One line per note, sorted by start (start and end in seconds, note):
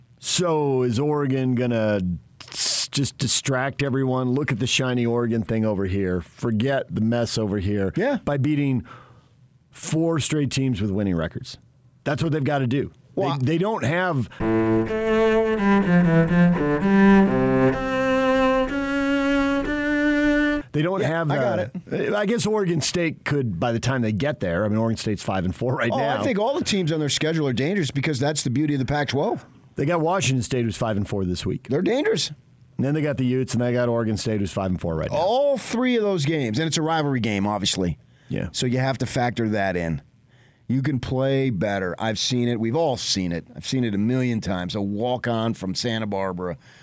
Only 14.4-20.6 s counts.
14.40 14.86 A2
14.88 15.58 A3
15.58 15.82 G3
15.86 16.04 F3
16.04 16.28 E3
16.29 16.53 F3
16.58 16.80 D3
16.80 17.26 G3
17.26 17.73 C3
17.73 18.68 C4
18.69 19.64 C#4
19.65 20.60 D4